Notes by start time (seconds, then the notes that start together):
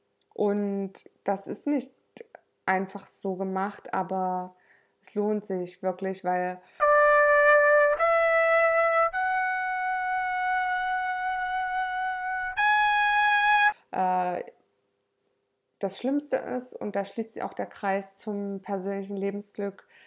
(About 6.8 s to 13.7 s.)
6.80 D5
7.99 E5
9.11 F#5
12.56 G#5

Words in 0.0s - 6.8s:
und das ist nicht einfach so gemacht, aber es lohnt sich wirklich, weil